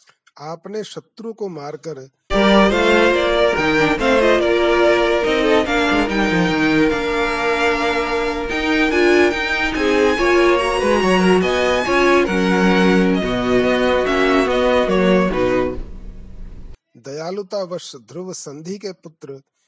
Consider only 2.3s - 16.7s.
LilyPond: <<
  \new Staff \with { instrumentName = "violin" } { \time 4/4 \tempo 4 = 143 d''4 f''4 d''4 g''4 | f''8 dis''8 d''2 dis''4 | f''4 g''2 f''4~ | f''2~ f''8. g''4 gis''16~ |
gis''8. g''4 gis''2 ais''16~ | ais''4.~ ais''16 gis''2 fis''16~ | fis''4.~ fis''16 dis''2~ dis''16 | e''4 dis''4 cis''4 b'4 | }
  \new Staff \with { instrumentName = "violin" } { \time 4/4 ais'4 c''4. ais'4. | c''4 ais'2~ ais'8 a'8 | ais'1~ | ais'1~ |
ais'4.~ ais'16 gis'4 cis''4~ cis''16~ | cis''16 b'8 cis''8 ais'8 dis''4 cis''4 ais'16~ | ais'2 fis'2~ | fis'1 | }
  \new Staff \with { instrumentName = "viola" } { \time 4/4 g'4 f'2 dis'8 d'8 | c'8 f'2~ f'8 dis'4 | d'4 dis'2 d'4~ | d'2~ d'8. dis'4 f'16~ |
f'8. dis'2 f'4 fis'16~ | fis'2~ fis'8. f'4 cis'16~ | cis'2 b2 | cis'4 b4 ais4 dis'4 | }
  \new Staff \with { instrumentName = "cello" } { \time 4/4 g4 a4 ais4 dis4 | a4 ais2 c'4 | ais8 gis8 g8 f8 dis4 ais4~ | ais2~ ais8. dis'4 d'16~ |
d'8. dis'4 c'4 ais4~ ais16~ | ais16 gis8 fis4 b4 cis'4 fis16~ | fis2 b,4 b4 | ais4 b4 fis4 b,4 | }
>>